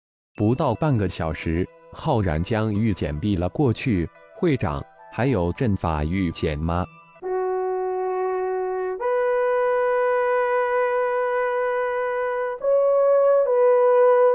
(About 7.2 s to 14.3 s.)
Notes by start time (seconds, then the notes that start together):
7.22 F#4
8.99 B4
12.61 C#5
13.46 B4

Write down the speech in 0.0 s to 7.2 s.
不到半个小时，浩然将玉简递了过去。会长，还有阵法玉简吗？